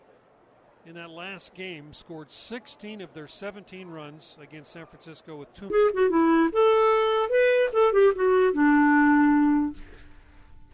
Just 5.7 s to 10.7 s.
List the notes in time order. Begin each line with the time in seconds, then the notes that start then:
5.70 G#4
5.93 F#4
6.09 E4
6.52 A4
7.29 B4
7.72 A4
7.92 G4
8.15 F#4
8.53 D4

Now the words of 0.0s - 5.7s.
in that last game scored 16 of their 17 runs against San Francisco with two